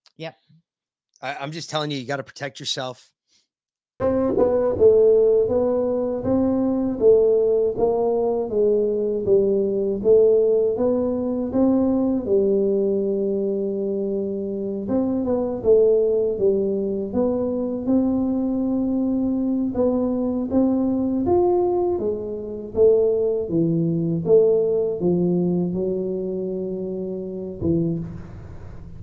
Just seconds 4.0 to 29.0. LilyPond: \new Staff \with { instrumentName = "tuba" } { \time 4/4 \tempo 4 = 80 c'8 b8 a4 b4 c'4 | a4 ais4 gis4 g4 | a4 b4 c'4 g4~ | g2~ g8 c'8 b8 a8~ |
a8 g4 b4 c'4.~ | c'4 b4 c'4 f'4 | gis4 a4 e4 a4 | f4 fis2~ fis8 e8 | }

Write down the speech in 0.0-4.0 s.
Yep. I, I'm just telling you, you got to protect yourself